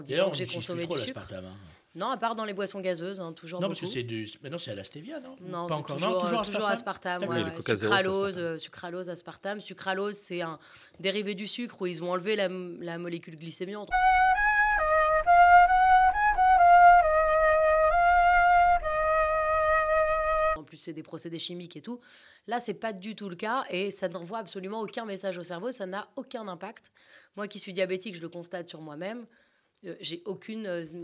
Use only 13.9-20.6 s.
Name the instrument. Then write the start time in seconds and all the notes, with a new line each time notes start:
flute
13.90 F#5
14.34 G#5
14.78 D#5
15.25 F5
15.67 F#5
16.12 G#5
16.35 F#5
16.58 F5
17.02 D#5
17.90 F5
18.81 D#5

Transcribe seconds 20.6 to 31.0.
En plus, c'est des procédés chimiques et tout. Là, c'est pas du tout le cas et ça n'envoie absolument aucun message au cerveau. Ça n'a aucun impact. Moi qui suis diabétique, je le constate sur moi-même. Euh, J'ai aucune,